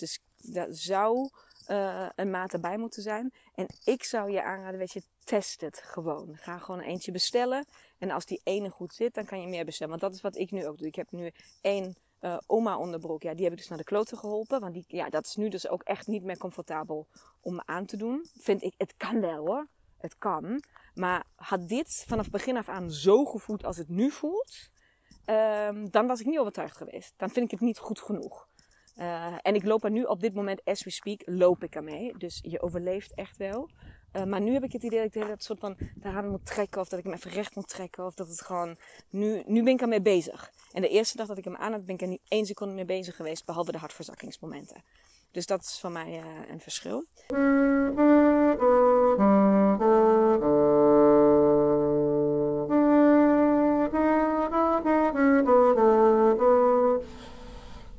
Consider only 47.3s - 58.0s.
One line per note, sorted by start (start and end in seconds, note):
47.30 47.91 C#4
47.96 48.57 D4
48.58 49.16 B3
49.16 49.78 G3
49.78 50.39 A3
50.39 52.67 D3
52.67 53.90 D4
53.91 54.50 D#4
54.50 54.81 E4
54.84 55.13 D#4
55.13 55.43 C#4
55.44 55.74 B3
55.74 56.35 A3
56.37 56.98 B3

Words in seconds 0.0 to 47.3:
Dus daar zou uh, een maat erbij moeten zijn. En ik zou je aanraden, weet je, test het gewoon. Ga gewoon een eentje bestellen. En als die ene goed zit, dan kan je meer bestellen. Want dat is wat ik nu ook doe. Ik heb nu één uh, oma onderbroek. Ja, die heb ik dus naar de kloten geholpen. Want die, ja, dat is nu dus ook echt niet meer comfortabel om aan te doen. Vind ik, het kan wel hoor het kan. Maar had dit vanaf begin af aan zo gevoeld als het nu voelt, um, dan was ik niet overtuigd geweest. Dan vind ik het niet goed genoeg. Uh, en ik loop er nu op dit moment, as we speak, loop ik ermee. Dus je overleeft echt wel. Uh, maar nu heb ik het idee dat ik de hele soort van daaraan moet trekken. Of dat ik hem even recht moet trekken. Of dat het gewoon... Nu, nu ben ik ermee bezig. En de eerste dag dat ik hem aan had, ben ik er niet één seconde mee bezig geweest. Behalve de hartverzakkingsmomenten. Dus dat is voor mij uh, een verschil.